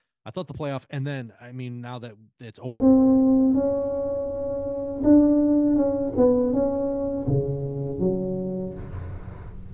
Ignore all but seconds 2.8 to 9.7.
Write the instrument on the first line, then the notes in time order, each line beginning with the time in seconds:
tuba
2.80 C4
3.54 C#4
5.03 D4
5.76 C#4
6.16 B3
6.52 C#4
7.27 C#3
7.99 F#3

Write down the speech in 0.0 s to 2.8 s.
I thought the playoff, and then I mean, now that it's